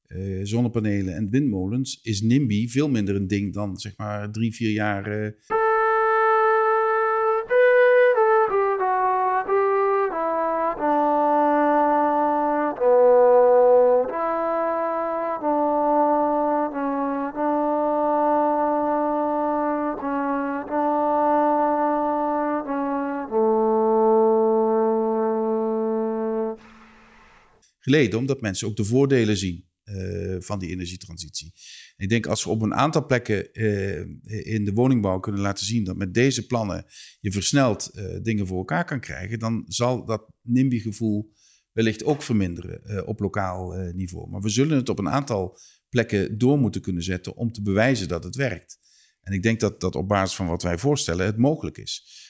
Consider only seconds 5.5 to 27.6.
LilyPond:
\new Staff \with { instrumentName = "trombone" } { \time 4/4 \tempo 4 = 91 a'2. b'4 | a'8 g'8 fis'4 g'4 e'4 | d'2. b4~ | b4 e'2 d'4~ |
d'4 cis'4 d'2~ | d'2 cis'4 d'4~ | d'2 cis'4 a4~ | a1 | }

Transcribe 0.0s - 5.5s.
zonnepanelen en windmolens is NIMBY veel minder een ding dan zeg maar drie, vier jaar